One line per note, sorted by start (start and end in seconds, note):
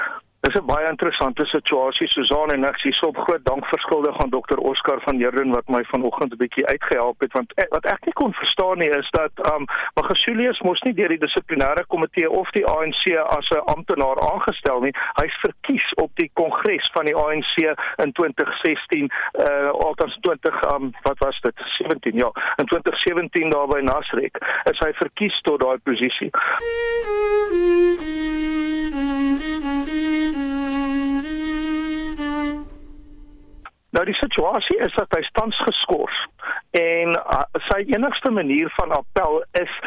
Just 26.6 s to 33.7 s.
26.60 27.04 A#4
27.04 27.50 G#4
27.50 27.97 F4
28.00 28.92 D#4
28.92 29.38 C#4
29.39 29.61 D#4
29.61 29.85 C#4
29.86 30.33 D#4
30.33 31.23 C#4
31.23 32.16 D#4
32.16 32.63 D4